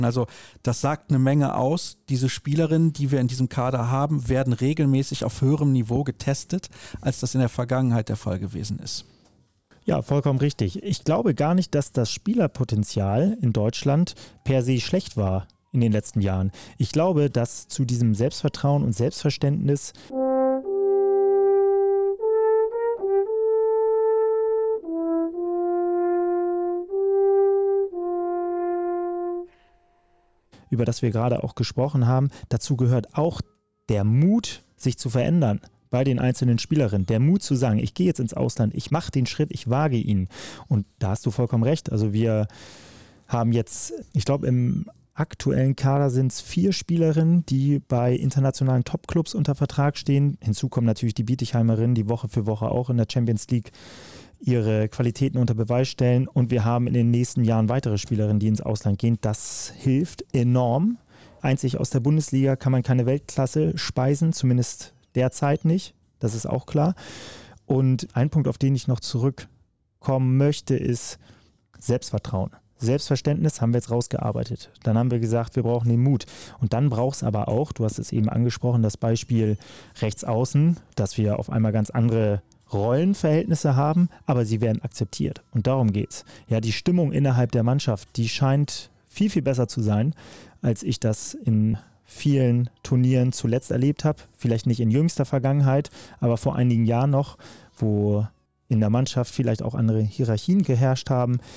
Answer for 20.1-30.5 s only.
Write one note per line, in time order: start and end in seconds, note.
20.10 20.62 C4
20.63 22.19 G4
22.19 22.71 A4
22.71 22.97 A#4
22.99 23.25 G4
23.25 24.82 A4
24.83 25.32 E4
25.32 26.88 F4
26.88 27.91 G4
27.91 29.47 F4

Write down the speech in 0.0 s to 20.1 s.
Also das sagt eine Menge aus. Diese Spielerinnen, die wir in diesem Kader haben, werden regelmäßig auf höherem Niveau getestet, als das in der Vergangenheit der Fall gewesen ist. Ja, vollkommen richtig. Ich glaube gar nicht, dass das Spielerpotenzial in Deutschland per se schlecht war in den letzten Jahren. Ich glaube, dass zu diesem Selbstvertrauen und Selbstverständnis,